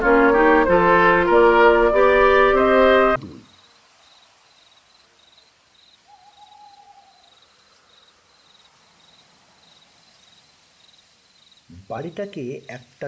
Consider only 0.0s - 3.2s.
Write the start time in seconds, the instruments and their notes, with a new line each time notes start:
0.00 bassoon A#3, clarinet C#4, oboe F4, flute C#5
0.32 clarinet D#4, oboe G4
0.64 bassoon F3, clarinet F4, oboe A4, flute C5
1.26 bassoon A#3, oboe A#4, flute D5
1.92 bassoon B3, clarinet G4, oboe D5
2.52 bassoon C4, oboe C5, flute D#5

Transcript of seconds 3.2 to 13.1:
দুই। বাড়িটাকে একটা